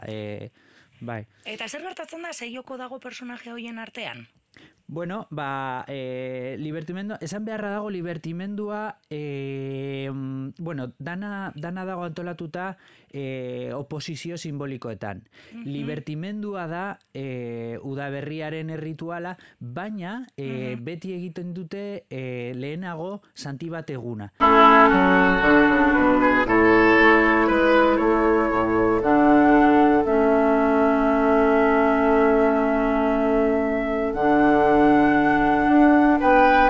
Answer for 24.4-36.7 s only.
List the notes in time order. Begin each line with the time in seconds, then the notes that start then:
24.40 A3 C#4 E4 A4
24.89 F#3 F#4
25.41 D3 D4
25.68 C#3
25.93 B2 B4
26.21 G#4
26.44 A2 E4 A4 C#5
26.98 A3
27.47 G#3 B4
27.96 A3 A4 C#5
28.50 A2
29.01 D3 D4 F#5
30.05 A3 C#4 E5
34.13 D3 D4 F#5
35.67 D4
36.19 B3 B4 G5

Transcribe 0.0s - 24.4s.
Eh, bai. Eta zer gertatzen da, zeioko dago personaje hoien artean? Bueno, ba, e, libertimendua, esan beharra dago libertimendua, e, bueno, dana, dana dago antolatuta e, oposizio simbolikoetan. Mm Libertimendua da e, udaberriaren errituala, baina e, beti egiten dute e, lehenago santibat eguna.